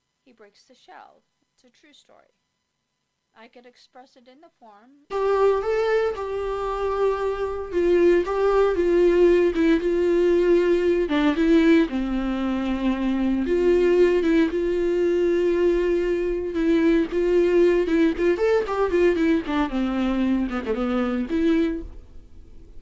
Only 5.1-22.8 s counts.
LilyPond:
\new Staff \with { instrumentName = "viola" } { \time 4/4 \tempo 4 = 115 g'4 a'4 g'2~ | g'4 f'4 g'4 f'4~ | f'8 e'8 f'2~ f'8 d'8 | e'4 c'2. |
f'4. e'8 f'2~ | f'2 e'4 f'4~ | f'8 e'8 f'8 a'8 g'8 f'8 e'8 d'8 | c'4. b16 a16 b4 e'4 | }